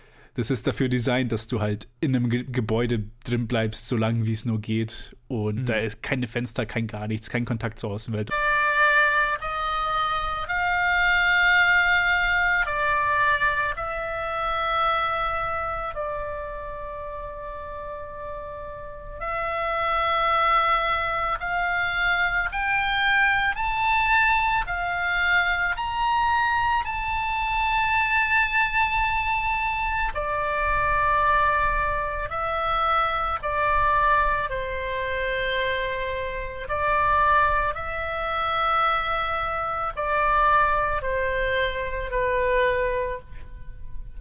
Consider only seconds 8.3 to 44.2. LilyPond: \new Staff \with { instrumentName = "oboe" } { \time 4/4 \tempo 4 = 55 d''4 dis''4 f''2 | d''4 e''2 d''4~ | d''2 e''2 | f''4 g''4 a''4 f''4 |
ais''4 a''2. | d''2 e''4 d''4 | c''2 d''4 e''4~ | e''4 d''4 c''4 b'4 | }